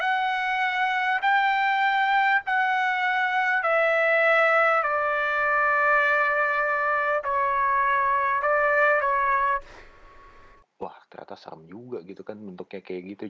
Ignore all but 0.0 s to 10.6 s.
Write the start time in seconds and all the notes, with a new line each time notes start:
0.00 F#5
1.22 G5
2.45 F#5
3.62 E5
4.82 D5
7.23 C#5
8.42 D5
9.01 C#5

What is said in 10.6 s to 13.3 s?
wah ternyata serem juga gitu kan bentuknya kayak gitu.